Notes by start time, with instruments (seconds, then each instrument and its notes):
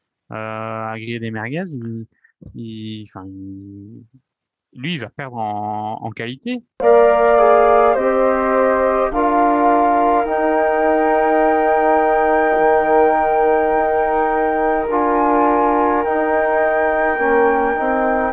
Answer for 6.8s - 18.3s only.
6.80 bassoon A#3, trombone A#4, flute D5 F5
7.38 trombone G#4
7.93 bassoon C4, trombone G4, flute C5 D#5
9.11 bassoon D4, trombone F4, flute A#4 F5
10.24 bassoon D#4, trombone D#4, flute G5
12.58 bassoon D#3
13.75 bassoon D#4
14.89 bassoon D4, trombone F4, flute G#5
16.03 trombone D#4, bassoon D#4, flute G5
17.18 bassoon A#3, trombone C#4
17.76 bassoon C4, trombone D#4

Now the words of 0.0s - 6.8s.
euh, à griller des merguez, il, il, enfin, lui, il va perdre en, en qualité.